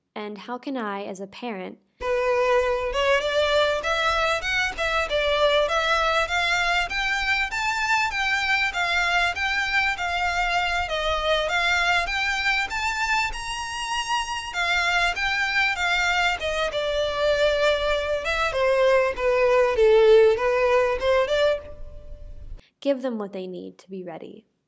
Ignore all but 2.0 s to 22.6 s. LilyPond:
\new Staff \with { instrumentName = "violin" } { \time 4/4 \tempo 4 = 98 b'4. cis''8 d''4 e''4 | fis''8 e''8 d''4 e''4 f''4 | g''4 a''4 g''4 f''4 | g''4 f''4. dis''4 f''8~ |
f''8 g''4 a''4 ais''4.~ | ais''8 f''4 g''4 f''4 dis''8 | d''2~ d''8 e''8 c''4 | b'4 a'4 b'4 c''8 d''8 | }